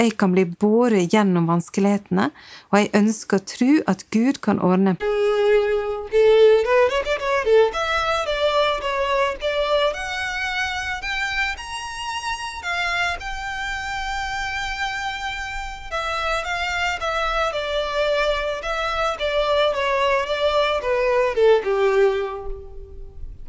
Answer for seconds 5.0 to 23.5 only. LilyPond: \new Staff \with { instrumentName = "violin" } { \time 4/4 \tempo 4 = 110 gis'2 a'4 b'8 cis''16 d''16 | cis''8 a'8 e''4 d''4 cis''4 | d''4 fis''2 g''4 | ais''2 f''4 g''4~ |
g''1 | e''4 f''4 e''4 d''4~ | d''4 e''4 d''4 cis''4 | d''4 b'4 a'8 g'4. | }